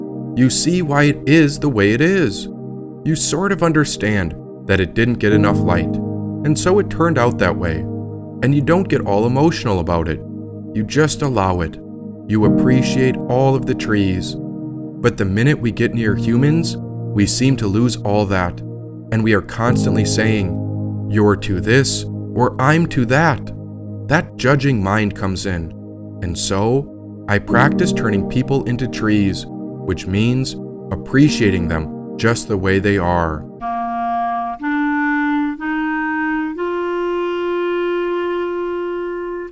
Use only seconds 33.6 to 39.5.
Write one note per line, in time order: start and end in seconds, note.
33.60 34.58 A#3
34.59 35.57 D4
35.57 36.55 D#4
36.55 39.50 F4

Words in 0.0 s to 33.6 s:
You see why it is the way it is. You sort of understand that it didn't get enough light, and so it turned out that way. And you don't get all emotional about it. You just allow it. You appreciate all of the trees but the minute we get near humans, we seem to lose all that, and we are constantly saying, You're to this, or I'm to that. That judging mind comes in, and so I practice turning people into trees, which means appreciating them just the way they are,